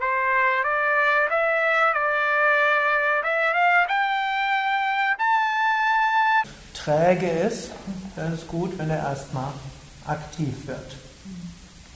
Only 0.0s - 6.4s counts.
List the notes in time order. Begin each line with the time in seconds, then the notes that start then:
0.00 C5
0.63 D5
1.30 E5
1.93 D5
3.23 E5
3.53 F5
3.88 G5
5.18 A5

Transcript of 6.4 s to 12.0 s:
träge ist, das ist gut, wenn er erstmal aktiv wird.